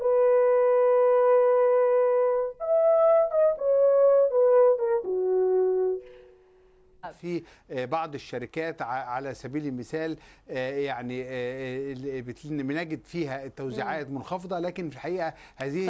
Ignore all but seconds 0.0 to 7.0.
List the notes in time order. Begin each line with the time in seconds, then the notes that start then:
0.00 B4
2.59 E5
3.31 D#5
3.57 C#5
4.30 B4
4.78 A#4
5.04 F#4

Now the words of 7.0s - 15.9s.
طيب. في آه، بعض الشركات على سبيل المثال آه، يعني بنجد فيها التوزيعات منخفضة لكن في الحقيقة هذه طيب.